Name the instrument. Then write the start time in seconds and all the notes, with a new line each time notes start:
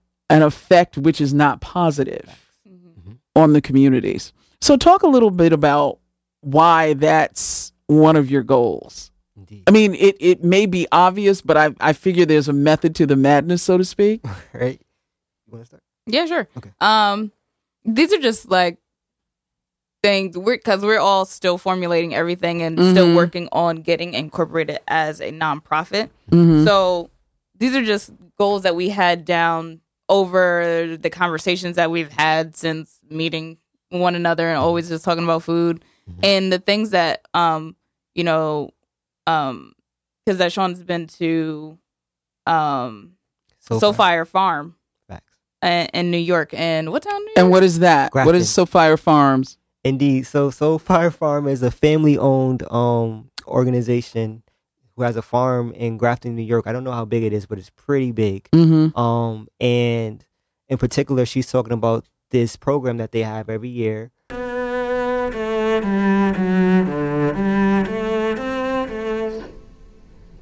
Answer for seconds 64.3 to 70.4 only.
cello
64.30 B3
65.32 A3
65.83 G3
66.36 F#3
66.86 D3
67.34 G3
67.86 A3
68.37 C4
68.88 A3